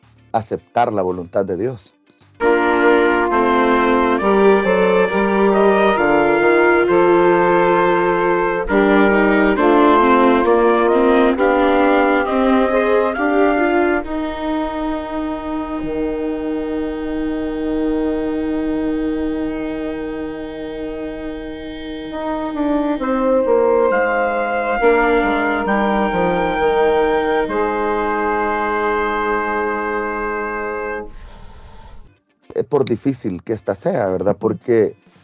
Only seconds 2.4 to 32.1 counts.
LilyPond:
<<
  \new Staff \with { instrumentName = "trumpet" } { \time 4/4 \tempo 4 = 67 ais'4 c''4 d''4. dis''8 | f''4 c''2 ais'4 | c''4 d''8 dis''8 f''4 dis''4 | f''4 g''2.~ |
g''1~ | g''1 | f''2 g''2 | c''1 | }
  \new Staff \with { instrumentName = "saxophone" } { \time 4/4 f'2 ais'8 c''8 ais'4~ | ais'4 a'2 g'4 | f'2 g'4. c''8 | ais'1~ |
ais'1~ | ais'2. c''4~ | c''4 ais'2. | gis'1 | }
  \new Staff \with { instrumentName = "viola" } { \time 4/4 d'4 c'4 g'8 a'8 g'4 | f'2. d'8 dis'8 | d'8 c'8 ais8 c'8 d'4 c'8 gis'8 | g'8 f'8 dis'2.~ |
dis'1~ | dis'1~ | dis'4 d'4 dis'2~ | dis'1 | }
  \new Staff \with { instrumentName = "bassoon" } { \time 4/4 ais4 a4 g8 fis8 g4 | d8 dis8 f2 g4 | a4 ais4 b4 c'4 | d'4 dis'2 dis4~ |
dis1~ | dis2 dis'8 d'8 c'8 ais8 | gis4 ais8 gis8 g8 f8 dis4 | gis1 | }
>>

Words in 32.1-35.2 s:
Es por difícil que ésta sea, ¿verdad? Porque